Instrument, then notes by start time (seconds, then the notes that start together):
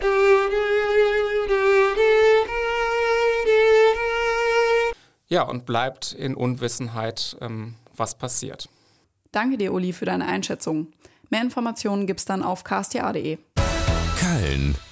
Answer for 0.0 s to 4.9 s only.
violin
0.01 G4
0.49 G#4
1.48 G4
1.96 A4
2.47 A#4
3.45 A4
3.94 A#4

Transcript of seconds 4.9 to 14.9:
Ja, und bleibt in Unwissenheit, ähm, was passiert. Danke dir, Uli, für deine Einschätzung. Mehr Informationen gibt's dann auf ksta.de. Köln.